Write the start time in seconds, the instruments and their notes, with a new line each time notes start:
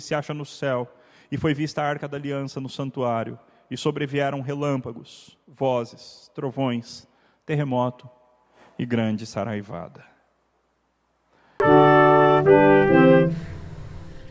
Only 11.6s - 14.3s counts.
11.60 tuba D3, saxophone F#4, trumpet A4, clarinet D5
12.44 tuba G3, saxophone D4, trumpet G4, clarinet B4
12.88 tuba E3, saxophone C4, clarinet C5